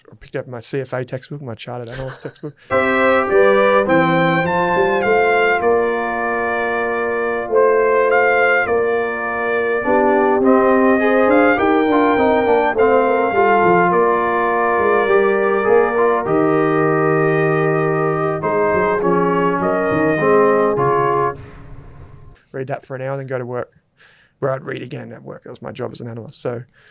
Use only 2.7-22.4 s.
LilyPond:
<<
  \new Staff \with { instrumentName = "trumpet" } { \time 4/4 \tempo 4 = 103 e''4 d''4 g''4 a''4 | f''4 d''2.~ | d''16 c''4 f''4 d''4.~ d''16~ | d''4~ d''16 dis''4. f''8 g''8.~ |
g''4~ g''16 f''2 d''8.~ | d''2.~ d''16 dis''8.~ | dis''2. c''4 | cis''4 dis''2 cis''4 | }
  \new Staff \with { instrumentName = "horn" } { \time 4/4 c''4 b'4 c''2~ | c''4 ais'2.~ | ais'16 c''2 ais'4.~ ais'16~ | ais'16 g'2 c''4 ais'8.~ |
ais'4~ ais'16 c''8 ais'8 a'4 ais'8.~ | ais'1~ | ais'2. gis'4~ | gis'4 ais'4 gis'2 | }
  \new Staff \with { instrumentName = "trombone" } { \time 4/4 g'2 c'4 f'4~ | f'1~ | f'1~ | f'16 d'4 c'4 gis'4 g'8 f'16~ |
f'16 dis'8 d'8 c'4 f'4.~ f'16~ | f'4~ f'16 g'4 gis'8 f'8 g'8.~ | g'2. dis'4 | cis'2 c'4 f'4 | }
  \new Staff \with { instrumentName = "tuba" } { \time 4/4 c'4 g4 e4 f8 g8 | a4 ais2.~ | ais16 a2 ais4.~ ais16~ | ais16 b4 c'4. d'8 dis'8 d'16~ |
d'16 c'8 ais8 a4 g8 f8 ais8.~ | ais8. gis8 g4 ais4 dis8.~ | dis2. gis8 fis8 | f4 fis8 dis8 gis4 cis4 | }
>>